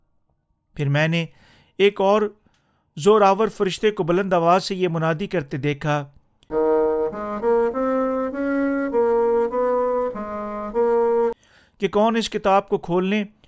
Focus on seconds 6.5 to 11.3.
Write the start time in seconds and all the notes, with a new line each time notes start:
6.50 D#3
7.11 G#3
7.40 A#3
7.72 C4
8.31 C#4
8.91 A#3
9.49 B3
10.14 G#3
10.73 A#3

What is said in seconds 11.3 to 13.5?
کہ کون اس کتاب کو کھولنے